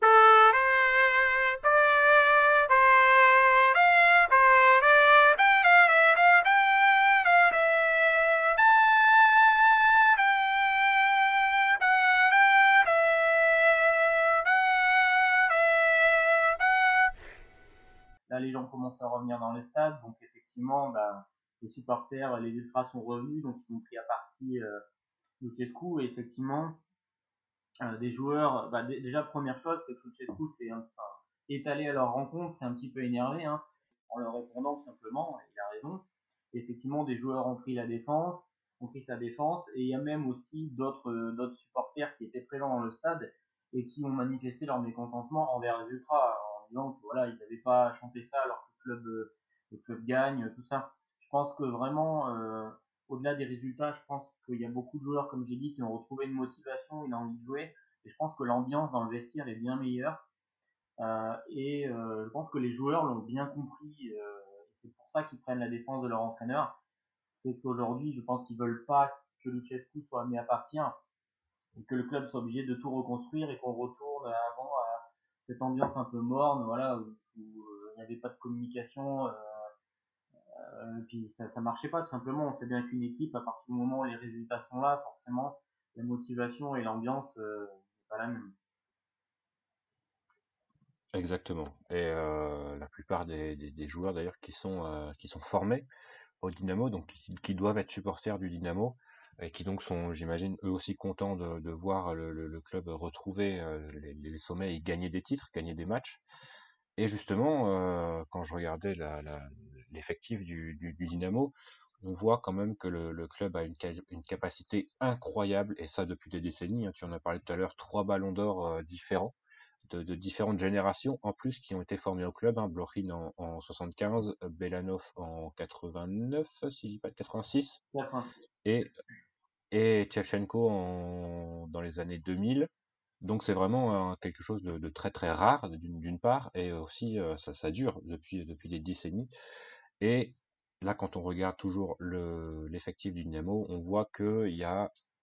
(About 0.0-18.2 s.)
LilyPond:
\new Staff \with { instrumentName = "trumpet" } { \time 4/4 \tempo 4 = 112 a'4 c''2 d''4~ | d''4 c''2 f''4 | c''4 d''4 g''8 f''8 e''8 f''8 | g''4. f''8 e''2 |
a''2. g''4~ | g''2 fis''4 g''4 | e''2. fis''4~ | fis''4 e''2 fis''4 | }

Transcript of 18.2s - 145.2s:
Là, les gens commencent à revenir dans le stade, donc effectivement, bah, les supporters, les ultras sont revenus, donc ils ont pris à partie euh, Luchescu et effectivement, euh, des joueurs, bah, déjà première chose, c'est que Luchescu c'est enfin, est allé à leur rencontre, c'est un petit peu énervé, hein, en leur répondant simplement, il a raison. effectivement, des joueurs ont pris la défense, ont pris sa défense, et il y a même aussi d'autres euh, d'autres supporters qui étaient présents dans le stade et qui ont manifesté leur mécontentement envers les ultras en disant que voilà ils n'avaient pas chanté ça alors que le club euh, le club gagne tout ça. Je pense que vraiment euh, au-delà des résultats je pense qu'il y a beaucoup de joueurs comme j'ai dit qui ont retrouvé une motivation une envie de jouer. Et je pense que l'ambiance dans le vestiaire est bien meilleure. Et je pense que les joueurs l'ont bien compris c'est pour ça qu'ils prennent la défense de leur entraîneur c'est qu'aujourd'hui je pense qu'ils veulent pas que Luchescu soit mis à partir et que le club soit obligé de tout reconstruire et qu'on retourne avant à cette ambiance un peu morne, voilà, où, euh, il n'y avait pas de communication, euh, euh, puis ça, ça marchait pas tout simplement. On sait bien qu'une équipe, à partir du moment où les résultats sont là, forcément, la motivation et l'ambiance euh, n'est pas la même. Exactement. Et euh, la plupart des, des, des joueurs d'ailleurs qui sont euh, qui sont formés au Dynamo, donc qui, qui, doivent être supporters du Dynamo, et qui donc sont, j'imagine, eux aussi contents de, de voir le, le, le, club retrouver euh, les, les, sommets et gagner des titres, gagner des matchs. Et justement, euh, quand je regardais l'effectif la, du, du, du, Dynamo, on voit quand même que le, le club a une, une, capacité incroyable, et ça depuis des décennies. Hein, tu en as parlé tout à l'heure, trois ballons d'or euh, différents. De, de, différentes générations en plus qui ont été formés au club, hein, Blochin en, en 75, Belanov en 89, si je dis pas 86, 86. et et Tchevchenko en, dans les années 2000. Donc c'est vraiment euh, quelque chose de, de, très très rare d'une part et aussi euh, ça, ça dure depuis depuis des décennies. Et là quand on regarde toujours le l'effectif du Dynamo, on voit qu'il y a